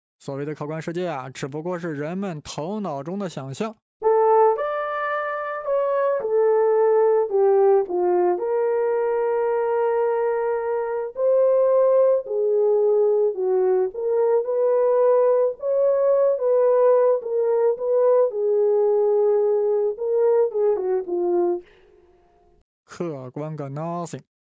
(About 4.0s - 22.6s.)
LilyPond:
\new Staff \with { instrumentName = "horn" } { \time 4/4 \tempo 4 = 109 a'4 d''2 cis''4 | a'2 g'4 f'4 | ais'1~ | ais'4 c''2 gis'4~ |
gis'4 fis'4 ais'4 b'4~ | b'4 cis''4. b'4. | ais'4 b'4 gis'2~ | gis'4 ais'4 gis'8 fis'8 f'4 | }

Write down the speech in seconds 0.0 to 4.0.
所谓的客观世界啊，只不过是人们头脑中的想象，